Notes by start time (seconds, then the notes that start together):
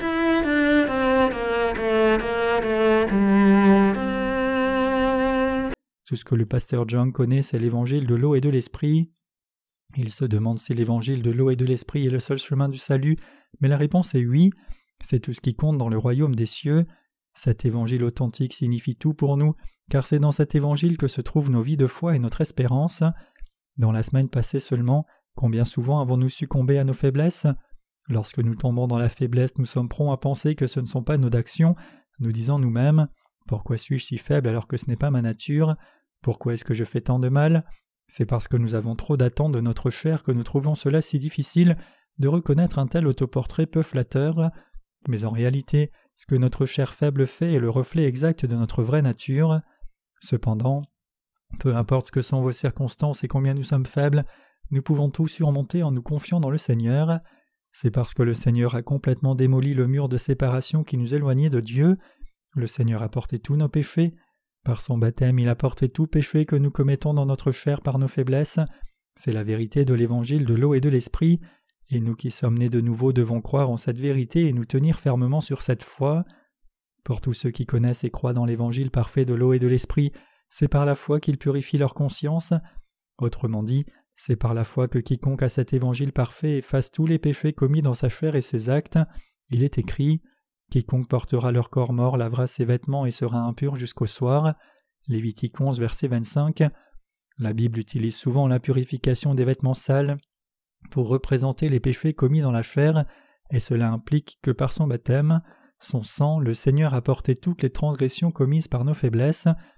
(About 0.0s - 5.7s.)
0.00 E4
0.43 D4
0.87 C4
1.31 A#3
1.76 A3
2.19 A#3
2.62 A3
3.10 G3
3.95 C4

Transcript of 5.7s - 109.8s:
Tout ce que le pasteur John connaît c'est l'évangile de l'eau et de l'esprit. Il se demande si l'évangile de l'eau et de l'esprit est le seul chemin du salut, mais la réponse est oui. C'est tout ce qui compte dans le royaume des cieux. Cet évangile authentique signifie tout pour nous, car c'est dans cet évangile que se trouvent nos vies de foi et notre espérance. Dans la semaine passée seulement, combien souvent avons-nous succombé à nos faiblesses? Lorsque nous tombons dans la faiblesse, nous sommes prompts à penser que ce ne sont pas nos actions, nous disons nous-mêmes Pourquoi suis-je si faible alors que ce n'est pas ma nature? Pourquoi est-ce que je fais tant de mal? C'est parce que nous avons trop d'attentes de notre chair que nous trouvons cela si difficile de reconnaître un tel autoportrait peu flatteur. Mais en réalité, ce que notre chair faible fait est le reflet exact de notre vraie nature. Cependant, peu importe ce que sont vos circonstances et combien nous sommes faibles, nous pouvons tout surmonter en nous confiant dans le Seigneur. C'est parce que le Seigneur a complètement démoli le mur de séparation qui nous éloignait de Dieu. Le Seigneur a porté tous nos péchés. Par son baptême, il a porté tout péché que nous commettons dans notre chair par nos faiblesses. C'est la vérité de l'évangile de l'eau et de l'esprit et nous qui sommes nés de nouveau devons croire en cette vérité et nous tenir fermement sur cette foi. Pour tous ceux qui connaissent et croient dans l'évangile parfait de l'eau et de l'esprit, c'est par la foi qu'ils purifient leur conscience. Autrement dit, c'est par la foi que quiconque a cet évangile parfait efface tous les péchés commis dans sa chair et ses actes. Il est écrit Quiconque portera leur corps mort lavera ses vêtements et sera impur jusqu'au soir. Lévitique 11, verset 25. La Bible utilise souvent la purification des vêtements sales pour représenter les péchés commis dans la chair, et cela implique que par son baptême, son sang, le Seigneur a porté toutes les transgressions commises par nos faiblesses.